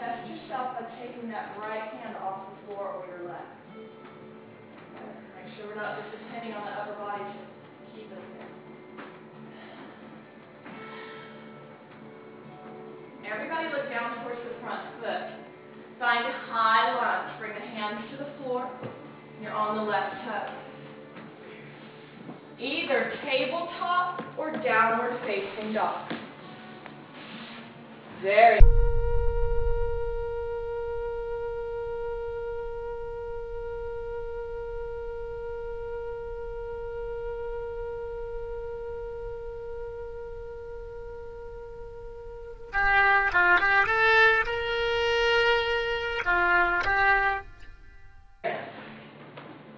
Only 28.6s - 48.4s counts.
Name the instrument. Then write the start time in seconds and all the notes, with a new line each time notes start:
oboe
28.60 A#4
42.73 G4
43.32 F4
43.59 G4
43.86 A4
44.46 A#4
46.25 F4
46.84 G4